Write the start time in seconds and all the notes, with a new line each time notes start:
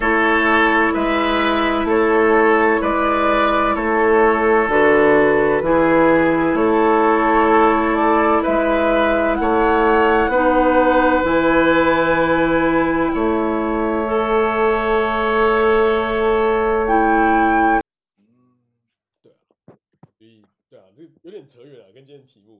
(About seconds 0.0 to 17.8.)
0.00 A3 E4 A4 C#5
0.93 G#3 B4 E5
1.84 A3 A4 C#5
2.81 G#3 B4 D5
3.75 A3 A4 C#5
4.68 D3 F#4 B4
5.62 E3 E4 G#4
6.53 A3 A4 C#5
7.95 D5
8.43 G#3 B4 E5
9.34 A3 F#5
9.41 C#5
10.28 B3 D#4 B4
11.23 E3 E4 G#5
13.12 A3 C#5 E5
14.05 A4
16.87 E4 G5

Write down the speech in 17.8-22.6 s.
嗯。所以，对啊，这有点扯远了，跟今天题目。